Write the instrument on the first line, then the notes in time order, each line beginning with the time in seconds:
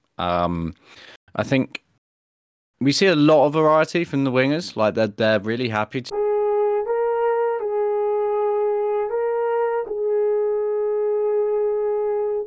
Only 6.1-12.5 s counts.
horn
6.11 G#4
6.86 A#4
7.60 G#4
9.10 A#4
9.86 G#4